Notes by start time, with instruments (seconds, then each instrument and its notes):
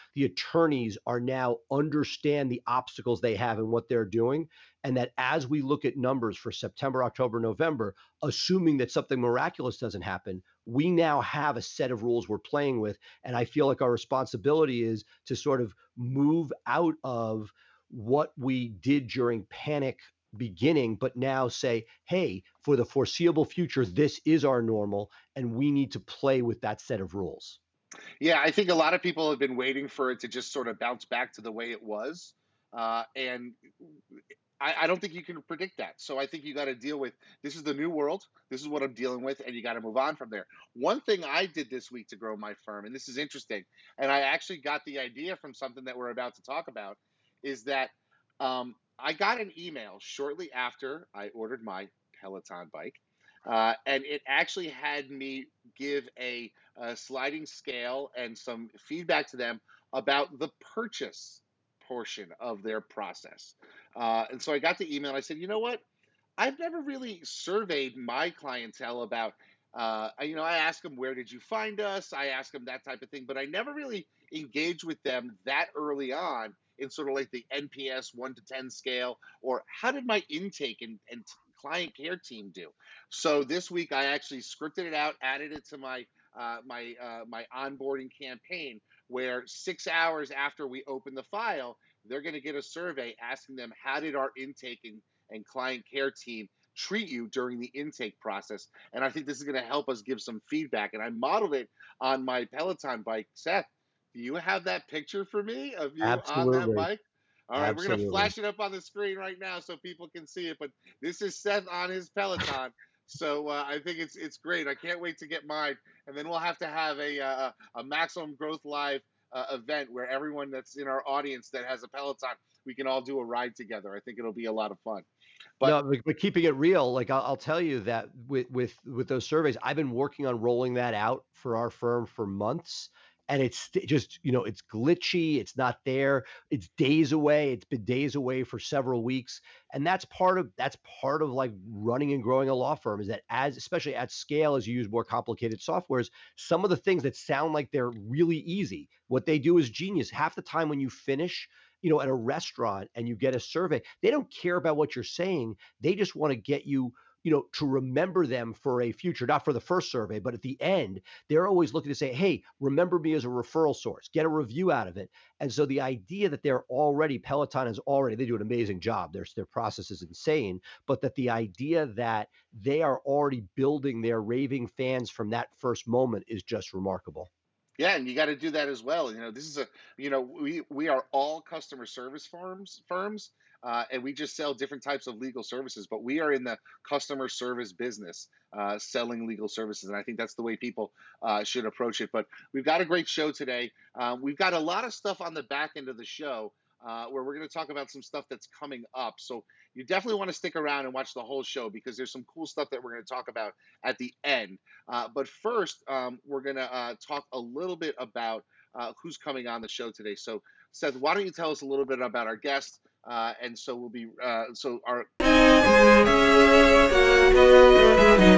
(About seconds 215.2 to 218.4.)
215.20 cello C4, viola D#4, violin D#5 G#5
215.64 cello G#3, viola G#4, violin C5
216.04 cello C#4, violin C#5 E5
216.89 cello A#3, viola F#4, violin F#5
217.32 cello B3, violin B4 D#5
217.77 cello A3
217.96 cello G#3, viola G#4, violin E5
218.18 cello F#3, viola D#4, violin D#5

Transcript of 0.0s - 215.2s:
The attorneys are now understand the obstacles they have and what they're doing, and that as we look at numbers for September, October, November, assuming that something miraculous doesn't happen, we now have a set of rules we're playing with. And I feel like our responsibility is to sort of move out of what we did during panic beginning, but now say, hey, for the foreseeable future, this is our normal, and we need to play with that set of rules. Yeah, I think a lot of people have been waiting for it to just sort of bounce back to the way it was. Uh, and I, I, don't think you can predict that. So I think you got to deal with this is the new world. This is what I'm dealing with, and you got to move on from there. One thing I did this week to grow my firm, and this is interesting, and I actually got the idea from something that we're about to talk about, is that um, I got an email shortly after I ordered my Peloton bike. Uh, and it actually had me give a, a, sliding scale and some feedback to them about the purchase portion of their process. Uh, and so I got the email. I said, you know what? I've never really surveyed my clientele about, uh, you know, I ask them, where did you find us? I ask them that type of thing, but I never really engaged with them that early on in sort of like the NPS 1 to 10 scale? Or how did my intake and, and client care team do? So this week I actually scripted it out, added it to my uh, my uh, my onboarding campaign where six hours after we open the file, they're going to get a survey asking them how did our intake and, and client care team treat you during the intake process. And I think this is going to help us give some feedback. And I modeled it on my Peloton bike, Seth. Do you have that picture for me of you Absolutely. on that bike? All right, Absolutely. we're gonna flash it up on the screen right now so people can see it. But this is Seth on his Peloton. So uh, I think it's it's great. I can't wait to get mine, and then we'll have to have a uh, a maximum growth live uh, event where everyone that's in our audience that has a Peloton, we can all do a ride together. I think it'll be a lot of fun. But, no, but, keeping it real, like I'll, I'll, tell you that with with with those surveys, I've been working on rolling that out for our firm for months and it's just you know it's glitchy it's not there it's days away it's been days away for several weeks and that's part of that's part of like running and growing a law firm is that as especially at scale as you use more complicated softwares some of the things that sound like they're really easy what they do is genius. Half the time when you finish you know at a restaurant and you get a survey they don't care about what you're saying they just want to get you you know, to remember them for a future, not for the first survey, but at the end, they're always looking to say, hey, remember me as a referral source, get a review out of it. And so the idea that they're already, Peloton is already, they do an amazing job. Their, their process is insane, but that the idea that they are already building their raving fans from that first moment is just remarkable. Yeah, and you got to do that as well. You know, this is a you know we we are all customer service firms firms, uh, and we just sell different types of legal services. But we are in the customer service business, uh, selling legal services, and I think that's the way people uh, should approach it. But we've got a great show today. Um, we've got a lot of stuff on the back end of the show uh, where we're going to talk about some stuff that's coming up. So you definitely want to stick around and watch the whole show because there's some cool stuff that we're going to talk about at the end. Uh, but first, um, we're going to uh, talk a little bit about uh, who's coming on the show today. So Seth, why don't you tell us a little bit about our guest, uh, and so we'll be uh, so our